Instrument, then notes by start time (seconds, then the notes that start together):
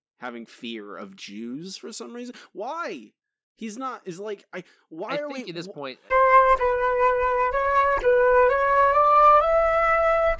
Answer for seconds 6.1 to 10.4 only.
flute
6.10 C5
6.58 B4
7.52 C#5
8.02 B4
8.49 C#5
8.93 D5
9.40 E5